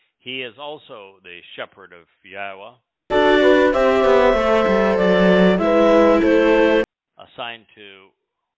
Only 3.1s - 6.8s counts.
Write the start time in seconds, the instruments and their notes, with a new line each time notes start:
3.10 cello D4, viola F#4, horn A4, clarinet D5
3.41 horn B4
3.72 cello C4, viola G4, horn C5, clarinet E5
4.04 cello B3
4.33 cello A3, viola A4
4.67 cello G3
4.97 cello F#3, clarinet D5
5.58 cello G#3, viola E4, horn B4, clarinet E5
6.20 cello A3, horn A4, clarinet C5